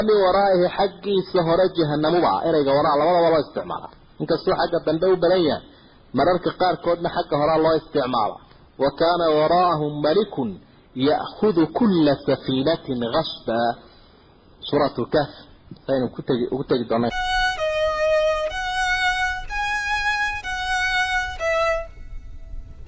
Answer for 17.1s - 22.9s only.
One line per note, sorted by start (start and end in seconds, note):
17.10 17.57 F#5
17.57 18.49 D#5
18.49 19.45 F#5
19.49 20.42 G#5
20.42 21.38 F#5
21.39 21.86 E5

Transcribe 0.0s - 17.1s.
min waraa'ihi xaggiisa hore jahanamuba ah. Ereyga waraa labadaba loo isticmaala. Inkastuu xagga dambe u badan yahay mararka qaarkoodna xagga horaa loo isticmaala. Wa kaana waraa'ahum malikun ya'khudu kulla safiinatin gasba suurat lkahf saynu kutegi ugu tegi doona